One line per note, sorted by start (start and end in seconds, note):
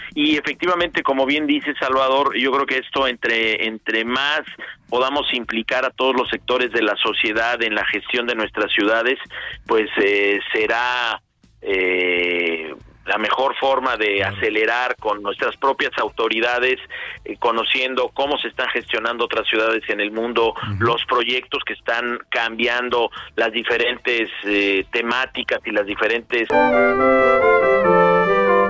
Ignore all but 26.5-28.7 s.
26.50 26.94 B3
26.50 26.72 D4
26.50 26.95 D5
26.50 26.72 G5
26.72 27.40 G4
26.72 26.94 F5
26.97 27.19 C4
26.97 28.26 C5
26.97 27.41 E5
27.21 27.40 B3
27.40 27.61 A3
27.40 27.60 F4
27.40 27.61 F5
27.60 27.84 G3
27.60 27.82 G4
27.60 27.83 E5
27.83 28.25 F3
27.83 28.27 A4
27.83 28.70 D5
28.25 28.69 G3
28.25 28.47 G4
28.25 28.70 B4
28.47 28.69 F4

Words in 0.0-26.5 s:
Y efectivamente, como bien dice Salvador, yo creo que esto entre entre más podamos implicar a todos los sectores de la sociedad en la gestión de nuestras ciudades, pues eh, será eh, la mejor forma de acelerar con nuestras propias autoridades, eh, conociendo cómo se están gestionando otras ciudades en el mundo, los proyectos que están cambiando las diferentes eh, temáticas y las diferentes